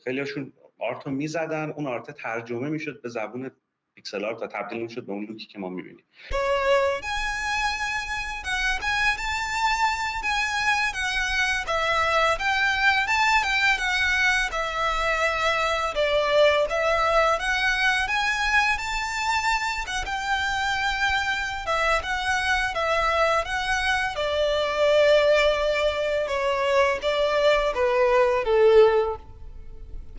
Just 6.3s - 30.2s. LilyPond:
\new Staff \with { instrumentName = "violin" } { \time 4/4 \tempo 4 = 84 cis''4 gis''2 fis''8 gis''8 | a''4. gis''4 fis''4 e''8~ | e''8 g''4 a''8 g''8 fis''4 e''8~ | e''4. d''4 e''4 fis''8~ |
fis''8 gis''4 a''4. fis''16 g''8.~ | g''4. e''8 fis''4 e''4 | fis''4 d''2. | cis''4 d''4 b'4 a'4 | }